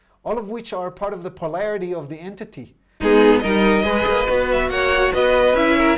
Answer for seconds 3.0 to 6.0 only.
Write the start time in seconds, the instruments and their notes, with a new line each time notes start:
3.00 cello G#3, viola B3, violin D#4 G#4
3.39 cello G3, viola D#4, violin A#4 D#5
3.83 cello G#3, viola G#4, violin B4
4.06 cello A#3
4.28 cello B3, viola F#4
4.51 violin E5
4.69 cello A#3, violin C#5 F#5
5.12 cello B3, violin B4 D#5
5.53 cello C#4, viola E4, violin E5
5.77 violin A#4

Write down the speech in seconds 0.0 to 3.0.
all of which are part of the polarity of the entity.